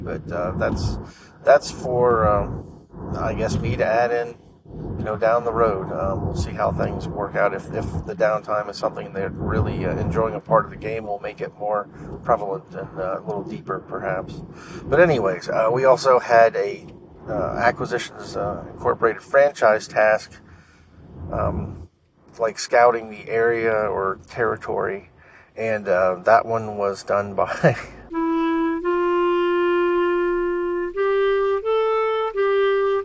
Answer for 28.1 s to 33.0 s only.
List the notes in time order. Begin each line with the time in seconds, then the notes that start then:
28.10 E4
28.81 F4
30.93 G4
31.62 A4
32.33 G4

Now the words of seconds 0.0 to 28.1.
But uh, that's that's for um, I guess me to add in you know, down the road. Um, we'll see how things work out. If, if the downtime is something they're really uh, enjoying a part of the game, we'll make it more prevalent and uh, a little deeper, perhaps. But anyways, uh, we also had a uh, acquisitions uh, incorporated franchise task, um, like scouting the area or territory, and uh, that one was done by